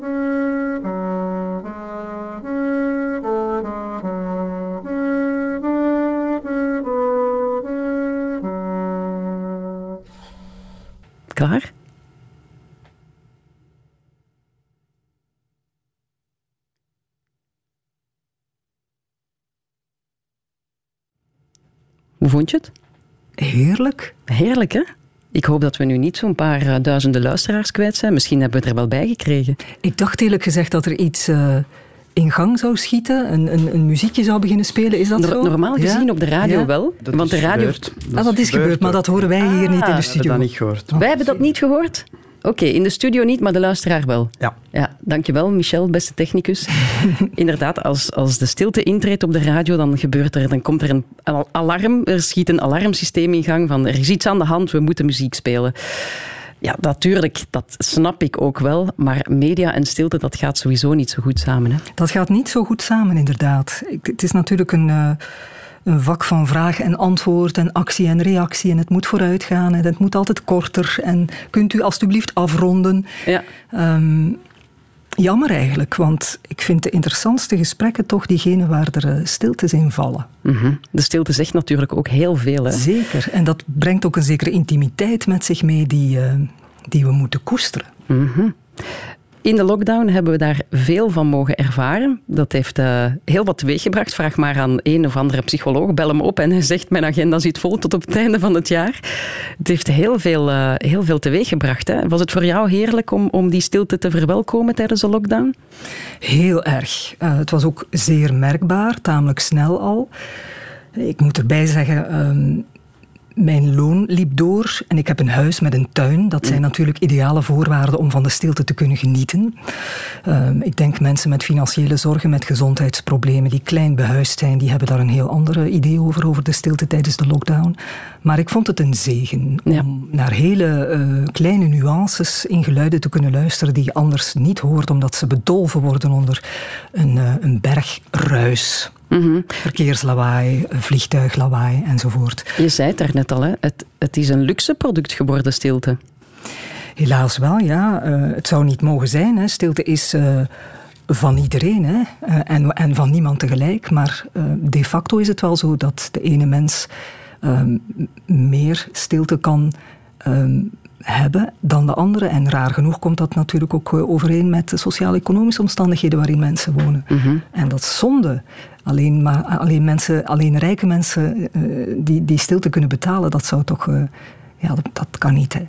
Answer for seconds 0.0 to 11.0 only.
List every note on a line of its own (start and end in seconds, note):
0.00 0.80 C#4
0.83 1.62 F#3
1.62 2.41 G#3
2.41 3.21 C#4
3.22 3.62 A3
3.62 4.01 G#3
4.01 4.81 F#3
4.82 5.60 C#4
5.60 6.40 D4
6.43 6.83 C#4
6.83 7.62 B3
7.62 8.41 C#4
8.41 10.01 F#3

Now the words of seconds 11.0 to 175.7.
Klaar? Hoe vond je het? Heerlijk. Heerlijk, hè? Ik hoop dat we nu niet zo'n paar eh, duizenden luisteraars kwijt zijn. Misschien hebben we het er wel bij gekregen. Ik dacht eerlijk gezegd dat er iets eh, in gang zou schieten. Een, een, een muziekje zou beginnen spelen. Is dat zo? normaal Ja? gezien op de radio Ja? wel. Dat want de is radio. gebeurd. Ah, dat is gebeurd, maar dat horen wij hier niet in de Ah, We studio. hebben dat niet gehoord. Wij hebben dat niet gehoord? Oké, in de studio niet, maar de luisteraar wel. Ja. Ja, dankjewel Michel, beste technicus. Inderdaad, als, als de stilte intreedt op de radio, dan gebeurt er, dan komt er een al- alarm. Er schiet een alarmsysteem in gang van er is iets aan de hand, we moeten muziek spelen. Ja, natuurlijk, dat snap ik ook wel. Maar media en stilte, dat gaat sowieso niet zo goed samen. Hè? Dat gaat niet zo goed samen, inderdaad. Het is natuurlijk een, eh, een vak van vraag en antwoord en actie en reactie. En het moet vooruit gaan en het moet altijd korter. En kunt u alstublieft afronden? Ja. Ehm, jammer eigenlijk, want ik vind de interessantste gesprekken toch diegene waar er eh, stiltes in vallen. Mhm. De stilte zegt natuurlijk ook heel veel. Hè? Zeker. En dat brengt ook een zekere intimiteit met zich mee die, eh, die we moeten koesteren. Mhm. In de lockdown hebben we daar veel van mogen ervaren. Dat heeft eh, heel wat teweeggebracht. Vraag maar aan een of andere psycholoog. Bel hem op en hij zegt: Mijn agenda zit vol tot op het einde van het jaar. Het heeft heel veel, eh, heel veel teweeggebracht. Hè? Was het voor jou heerlijk om, om die stilte te verwelkomen tijdens de lockdown? Heel erg. Eh, het was ook zeer merkbaar, tamelijk snel al. Ik moet erbij zeggen, ehm, mijn loon liep door en ik heb een huis met een tuin. Dat zijn natuurlijk ideale voorwaarden om van de stilte te kunnen genieten. Ehm, ik denk mensen met financiële zorgen, met gezondheidsproblemen, die klein behuisd zijn, die hebben daar een heel ander idee over, over de stilte tijdens de lockdown. Maar ik vond het een zegen Ja. om naar hele eh, kleine nuances in geluiden te kunnen luisteren die je anders niet hoort, omdat ze bedolven worden onder een, eh, een berg ruis. Verkeerslawaai, vliegtuiglawaai enzovoort. Je zei het daarnet al, hè? Het, het is een luxe product geworden, stilte. Helaas wel, ja. Eh, het zou niet mogen zijn. Hè. Stilte is eh, van iedereen hè. Eh, en, en van niemand tegelijk. Maar de facto is het wel zo dat de ene mens ehm, meer stilte kan ehm, hebben dan de andere. En raar genoeg komt dat natuurlijk ook eh, overeen met de sociaal-economische omstandigheden waarin mensen wonen. En dat is zonde. Alleen, maar, alleen, mensen, alleen rijke mensen eh, die, die stilte kunnen betalen, dat zou toch... eh, ja, dat, dat kan niet. Hè.